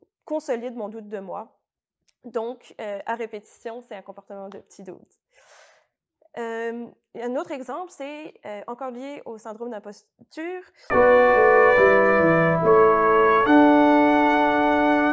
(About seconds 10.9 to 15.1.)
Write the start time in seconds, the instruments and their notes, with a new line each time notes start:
10.90 tuba B3, trombone F#4, horn B4, trumpet D5
11.34 tuba A3
11.76 tuba G3, trombone E4
12.19 tuba E3
12.61 tuba A3, horn A4, trumpet C#5
13.45 tuba D4, trombone D4, trumpet F#5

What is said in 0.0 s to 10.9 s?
consolide mon doute de moi. Donc, à répétition, c'est un comportement de petit doute. Un autre exemple, c'est euh, encore lié au syndrome d'imposture,